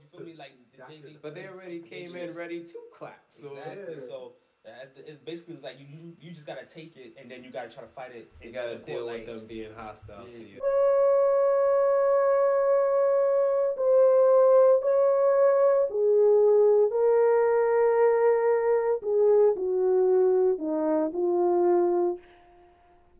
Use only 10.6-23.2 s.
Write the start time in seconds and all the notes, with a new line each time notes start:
10.60 C#5
13.76 C5
14.82 C#5
15.90 G#4
16.90 A#4
19.02 G#4
19.56 F#4
20.58 D#4
21.13 F4